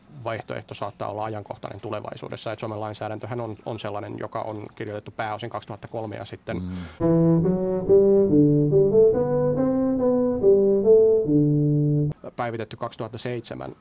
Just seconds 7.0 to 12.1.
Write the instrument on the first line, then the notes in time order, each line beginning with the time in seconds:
tuba
7.00 E3
7.43 F#3
7.87 G3
8.29 D3
8.70 G3
8.91 A3
9.13 B3
9.56 C4
9.98 B3
10.41 G3
10.83 A3
11.25 D3